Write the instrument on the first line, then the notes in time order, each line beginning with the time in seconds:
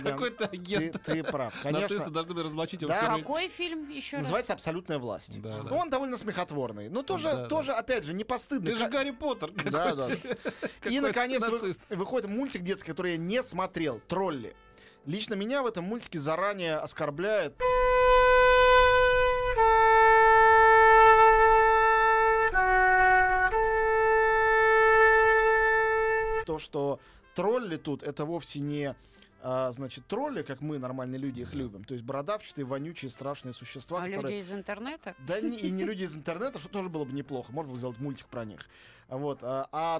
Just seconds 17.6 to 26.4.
oboe
17.60 B4
19.56 A4
22.52 F#4
23.51 A4